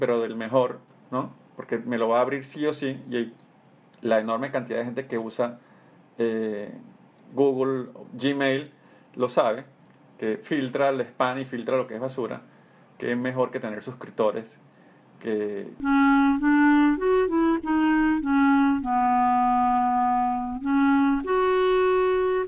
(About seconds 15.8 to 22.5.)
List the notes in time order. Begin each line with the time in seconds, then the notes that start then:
15.80 C#4
16.38 D4
16.97 F#4
17.28 E4
17.63 D#4
18.20 C#4
18.81 B3
20.61 C#4
21.24 F#4